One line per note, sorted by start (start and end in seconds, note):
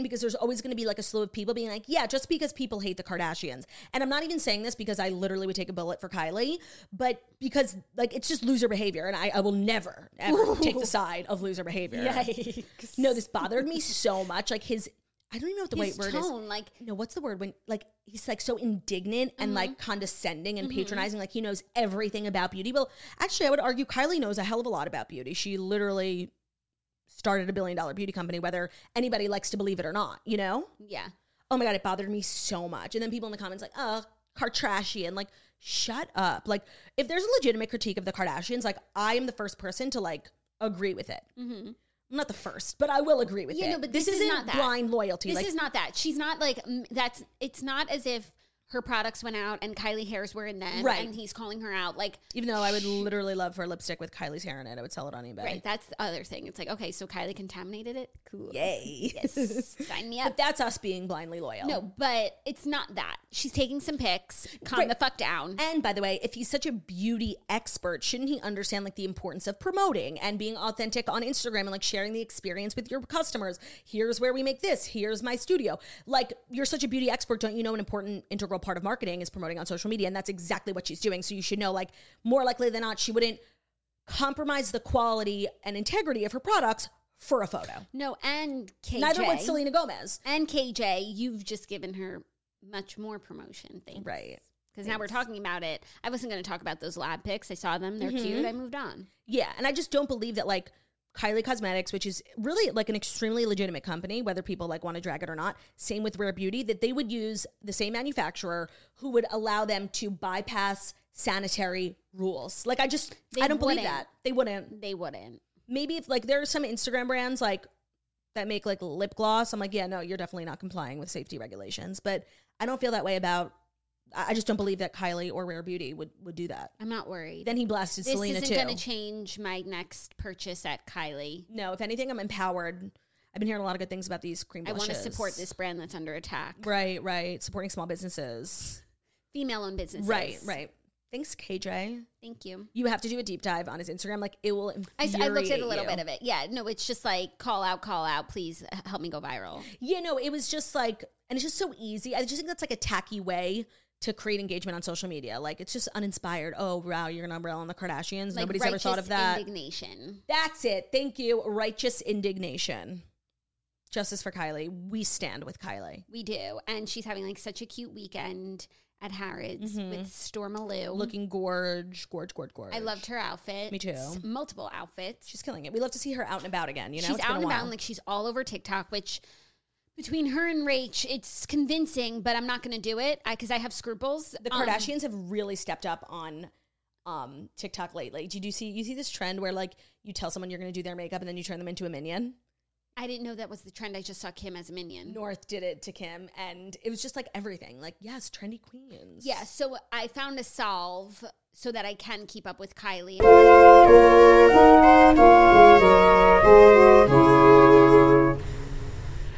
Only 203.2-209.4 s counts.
203.20 203.85 A3
203.20 204.49 F4
203.20 203.84 C5
203.20 203.86 F5
203.84 204.51 A#3
203.84 204.81 A#4
203.84 204.47 C#5
204.47 205.14 D#4
204.47 205.12 F#5
204.54 205.18 D#4
204.82 205.14 C5
205.15 205.50 A#3
205.15 205.78 F4
205.15 206.43 C#5
205.15 205.79 F5
205.52 205.79 G#3
205.78 206.43 F#3
205.78 206.41 A#4
205.78 207.08 D#5
206.41 207.07 G#3
206.41 206.71 G#4
206.41 207.07 C5
206.71 207.04 F#4
207.07 208.36 C#3
207.07 208.37 E4
207.07 208.36 G#4
207.07 208.38 C#5